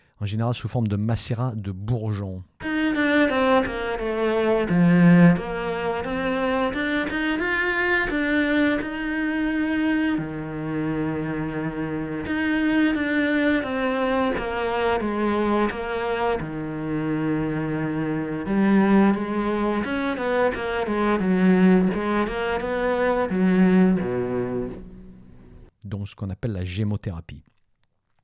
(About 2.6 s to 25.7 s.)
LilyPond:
\new Staff \with { instrumentName = "cello" } { \time 4/4 \tempo 4 = 87 dis'8 d'8 c'8 ais8 a4 f4 | ais4 c'4 d'8 dis'8 f'4 | d'4 dis'2 dis4~ | dis2 dis'4 d'4 |
c'4 ais4 gis4 ais4 | dis2. g4 | gis4 cis'8 b8 ais8 gis8 fis4 | gis8 ais8 b4 fis4 b,4 | }